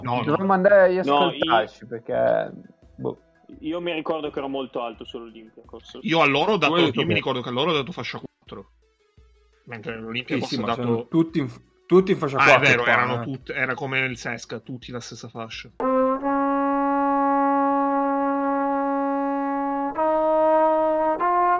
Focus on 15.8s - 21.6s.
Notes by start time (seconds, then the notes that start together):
15.80 C4
16.20 C#4
19.95 D#4
21.19 F4